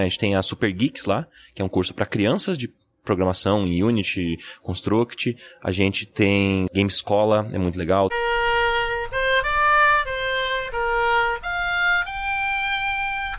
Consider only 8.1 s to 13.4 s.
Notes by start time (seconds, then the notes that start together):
8.10 A#4
9.12 C5
9.43 D5
10.05 C5
10.72 A#4
11.42 F5
12.05 G5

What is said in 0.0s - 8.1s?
A gente tem a Super Geeks lá, que é um curso para crianças de programação em Unity, Construct. A gente tem Game Escola, é muito legal.